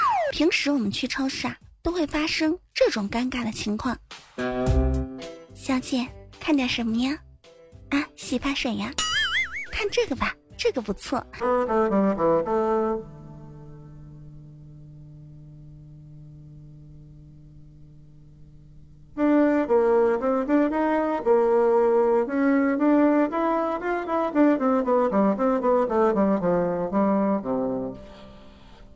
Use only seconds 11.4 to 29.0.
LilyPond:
\new Staff \with { instrumentName = "bassoon" } { \time 4/4 \tempo 4 = 116 b8 a8 g8 e8 a4 d4~ | d1~ | d1~ | d2. d'4 |
ais4 c'8 d'8 dis'4 ais4~ | ais4 cis'4 d'4 e'4 | f'8 e'8 d'8 c'8 b8 g8 c'8 b8 | a8 g8 f4 g4 c4 | }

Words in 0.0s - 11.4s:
平时我们去超市啊，都会发生这种尴尬的情况。小姐，看点什么呀？啊，洗发水呀？看这个吧，这个不错，